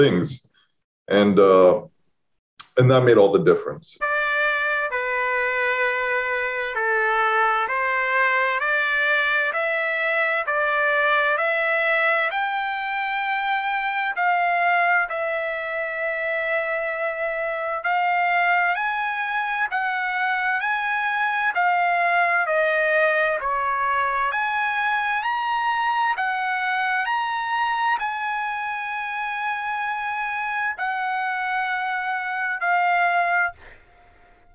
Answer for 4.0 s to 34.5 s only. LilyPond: \new Staff \with { instrumentName = "trumpet" } { \time 4/4 \tempo 4 = 65 d''4 b'2 a'4 | c''4 d''4 e''4 d''4 | e''4 g''2 f''4 | e''2. f''4 |
gis''4 fis''4 gis''4 f''4 | dis''4 cis''4 gis''4 ais''4 | fis''4 ais''4 gis''2~ | gis''4 fis''2 f''4 | }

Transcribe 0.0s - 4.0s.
things. And, uh, and that made all the difference.